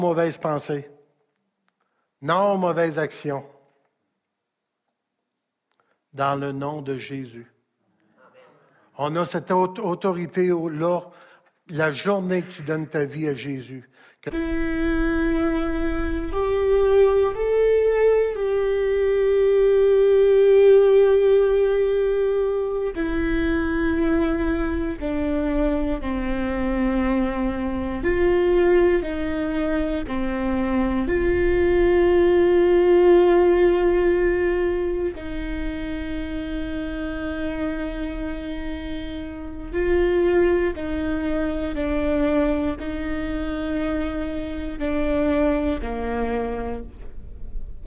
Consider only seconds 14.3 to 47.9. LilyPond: \new Staff \with { instrumentName = "viola" } { \time 4/4 \tempo 4 = 59 e'2 g'4 a'4 | g'1~ | g'8 e'2 d'4 c'8~ | c'4. f'4 dis'4 c'8~ |
c'8 f'2.~ f'8~ | f'8 dis'2.~ dis'8~ | dis'4 f'4 dis'4 d'4 | dis'2 d'4 ais4 | }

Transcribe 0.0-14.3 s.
mauvaises pensées. Non aux mauvaises actions. Dans le nom de Jésus. On a cette autorité-là, la journée que tu donnes ta vie à Jésus, que